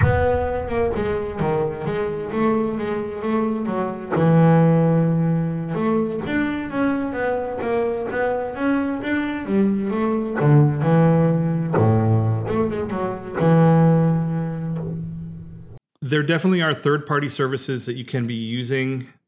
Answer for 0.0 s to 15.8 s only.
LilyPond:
\new Staff \with { instrumentName = "double bass" } { \time 4/4 \tempo 4 = 130 b4. ais8 gis4 dis4 | gis4 a4 gis4 a4 | fis4 e2.~ | e8 a4 d'4 cis'4 b8~ |
b8 ais4 b4 cis'4 d'8~ | d'8 g4 a4 d4 e8~ | e4. a,4. a8 gis8 | fis4 e2. | }